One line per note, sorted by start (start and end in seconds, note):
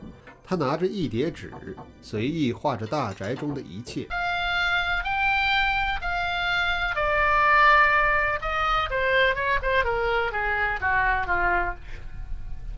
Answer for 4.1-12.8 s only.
4.10 5.03 F5
5.03 5.99 G5
6.01 6.95 F5
6.95 8.39 D5
8.41 8.89 D#5
8.90 9.35 C5
9.35 9.59 C#5
9.62 9.84 C5
9.84 10.32 A#4
10.32 10.80 G#4
10.80 11.26 F#4
11.26 11.74 F4